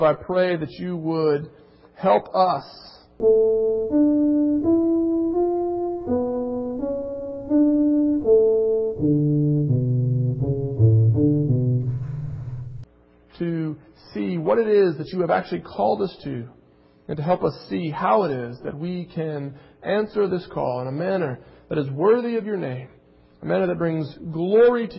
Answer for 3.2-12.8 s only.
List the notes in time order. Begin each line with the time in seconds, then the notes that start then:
3.20 A3
3.89 D4
4.63 E4
5.33 F4
6.07 B3
6.78 C#4
7.48 D4
8.23 A3
8.99 D3
9.67 B2
10.40 C#3
10.77 A2
11.14 D3
11.47 B2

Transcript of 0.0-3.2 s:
I pray that you would help us